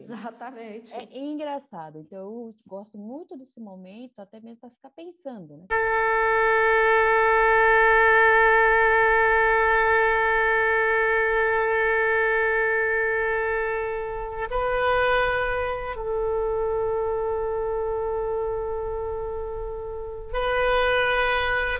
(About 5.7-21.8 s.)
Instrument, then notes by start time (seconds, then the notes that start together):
oboe
5.70 A4
14.50 B4
15.96 A4
20.33 B4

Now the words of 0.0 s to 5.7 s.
Exatamente. É engraçado. Então, eu gosto muito desse momento, até mesmo para ficar pensando, né?